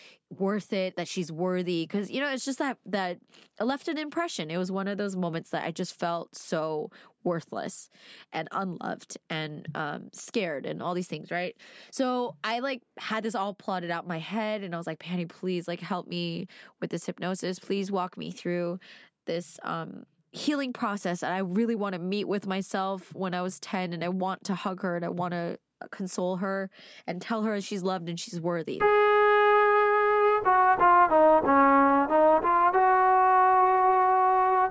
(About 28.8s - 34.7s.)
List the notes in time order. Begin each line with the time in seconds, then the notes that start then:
28.80 G#4
30.45 F#4
30.79 F4
31.09 D#4
31.45 C#4
32.08 D#4
32.42 F4
32.73 F#4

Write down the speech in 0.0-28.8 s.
worth it, that she's worthy. Cause, you know, it's just that, that left an impression. It was one of those moments that I just felt so worthless and unloved and um, scared and all these things, right? So I like had this all plotted out in my head and I was like, Penny, please like help me with this hypnosis. Please walk me through this, um, healing process and I really want to meet with myself when I was 10 and I want to hug her and I want to console her and tell her she's loved and she's worthy.